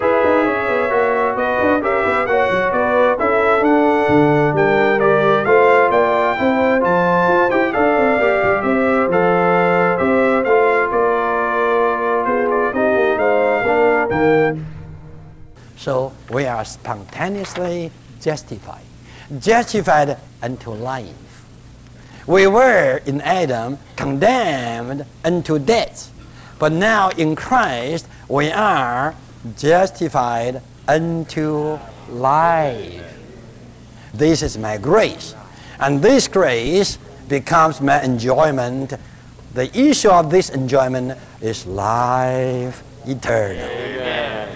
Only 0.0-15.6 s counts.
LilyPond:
<<
  \new Staff \with { instrumentName = "trumpet" } { \time 4/4 \tempo 4 = 132 e''2. dis''4 | e''4 fis''4 d''4 e''4 | fis''2 g''4 d''4 | f''4 g''2 a''4~ |
a''8 g''8 f''2 e''4 | f''2 e''4 f''4 | d''2. c''8 d''8 | dis''4 f''2 g''4 | }
  \new Staff \with { instrumentName = "horn" } { \time 4/4 b'4 cis''2 b'4 | ais'8 b'8 cis''4 b'4 a'4~ | a'2 ais'2 | c''4 d''4 c''2~ |
c''4 d''2 c''4~ | c''1 | ais'2. gis'4 | g'4 c''4 ais'2 | }
  \new Staff \with { instrumentName = "trombone" } { \time 4/4 gis'2 fis'2 | g'4 fis'2 e'4 | d'2. g'4 | f'2 e'4 f'4~ |
f'8 g'8 a'4 g'2 | a'2 g'4 f'4~ | f'1 | dis'2 d'4 ais4 | }
  \new Staff \with { instrumentName = "tuba" } { \time 4/4 e'8 dis'8 cis'8 b8 ais4 b8 d'8 | cis'8 b8 ais8 fis8 b4 cis'4 | d'4 d4 g2 | a4 ais4 c'4 f4 |
f'8 e'8 d'8 c'8 ais8 g8 c'4 | f2 c'4 a4 | ais2. b4 | c'8 ais8 gis4 ais4 dis4 | }
>>